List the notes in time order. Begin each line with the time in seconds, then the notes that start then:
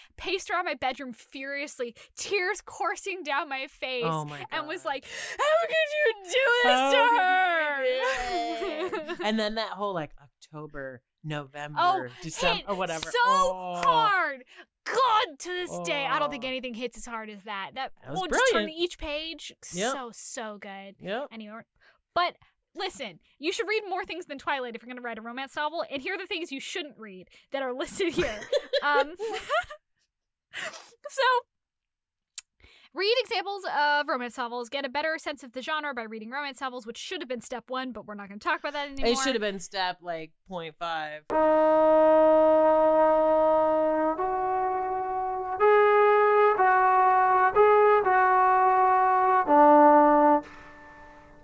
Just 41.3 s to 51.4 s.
41.30 D#4
44.17 F#4
45.59 G#4
46.57 F#4
47.55 G#4
48.04 F#4
49.46 D4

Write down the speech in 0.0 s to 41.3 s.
paced around my bedroom furiously tears coursing down my face Oh my and was like how could you do this How to her and then that whole like October, November, Oh, December, or whatever. So Oh. hard. God, to this day, I don't think anything hits as hard as that. That, That was oh, just turn brilliant. each page. Yep. So so good. Yep. Anyway, but listen, you should read more things than Twilight if you're going to write a romance novel. And here are the things you shouldn't read that are listed here. um, so. Read examples of romance novels. Get a better sense of the genre by reading romance novels, which should have been step one, but we're not going to talk about that anymore. It should have been step like 0.5.